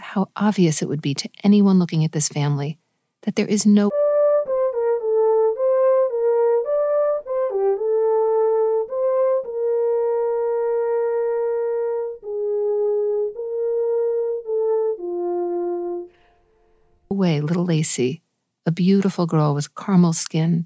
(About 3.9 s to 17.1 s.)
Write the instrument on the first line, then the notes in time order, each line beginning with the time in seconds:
horn
3.90 D5
4.46 C5
4.73 A#4
5.00 A4
5.56 C5
6.10 A#4
6.64 D5
7.25 C5
7.50 G4
7.76 A4
8.88 C5
9.44 A#4
12.22 G#4
13.35 A#4
14.44 A4
14.98 F4